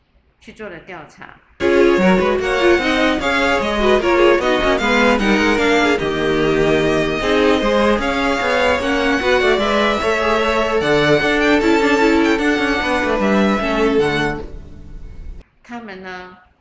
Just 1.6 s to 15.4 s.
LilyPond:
<<
  \new Staff \with { instrumentName = "violin" } { \time 4/4 \tempo 4 = 150 cis''2 fis''2 | f''4 dis''4 cis''4 dis''4 | f''4 fis''4 f''4 dis''4~ | dis''1 |
f''2 fis''2 | e''2. fis''4~ | fis''8 g''8 a''4. g''8 fis''4~ | fis''4 e''2 fis''4 | }
  \new Staff \with { instrumentName = "violin" } { \time 4/4 gis'4 ais'8 b'8 cis''4 dis''4 | cis''4. b'8 ais'8 gis'8 fis'4 | b'4 ais'4. gis'8 g'4~ | g'2 gis'4 c''4 |
cis''2. b'8 d''8~ | d''4 cis''2 d''4 | a'1 | b'2 a'2 | }
  \new Staff \with { instrumentName = "viola" } { \time 4/4 f'4 fis'4. f'8 dis'4 | gis'4. fis'8 f'4 dis'8 cis'8 | b4 dis'4 d'4 ais4~ | ais2 dis'4 gis'4~ |
gis'2 cis'4 fis'4 | b'4 a'8 gis'8 a'2 | d'4 e'8 d'8 e'4 d'4~ | d'2 cis'4 a4 | }
  \new Staff \with { instrumentName = "cello" } { \time 4/4 cis'4 fis8 gis8 ais4 c'4 | cis'4 gis4 ais4 b8 ais8 | gis4 g8 gis8 ais4 dis4~ | dis2 c'4 gis4 |
cis'4 b4 ais4 b8 a8 | gis4 a2 d4 | d'4 cis'2 d'8 cis'8 | b8 a8 g4 a4 d4 | }
>>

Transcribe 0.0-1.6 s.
去做了调查，